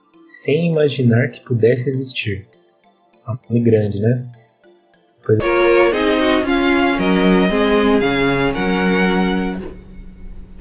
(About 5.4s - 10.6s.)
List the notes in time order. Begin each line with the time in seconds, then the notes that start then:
5.40 A#3 F4 A#4 C#5
5.92 C4 D#4 G#4 D#5
6.20 F#4
6.42 C#4 F4 F5
6.98 F#3 A#4 D#5
7.49 G#3 C4 G#4
8.00 C#3 C#4 F5
8.53 F#3 A#4 F#5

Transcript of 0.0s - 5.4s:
sem imaginar que pudesse existir. É um nome grande, né? Depois